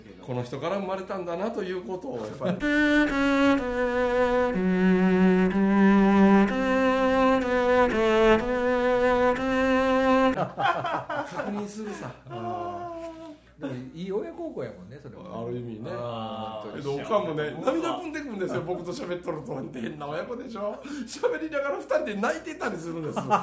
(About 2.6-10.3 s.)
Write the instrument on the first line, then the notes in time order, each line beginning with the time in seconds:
cello
2.60 D4
3.10 C#4
3.58 B3
4.54 F#3
5.51 G3
6.49 C4
7.41 B3
7.91 A3
8.39 B3
9.37 C4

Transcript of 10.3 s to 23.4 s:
確認するさ。いい親孝行やもんねそれは。ある意味ね。あー。けどおかんもね涙ぐんでくんですよ僕と喋っとると。変な親子でしょ。喋りながら二人で泣いてたりするんです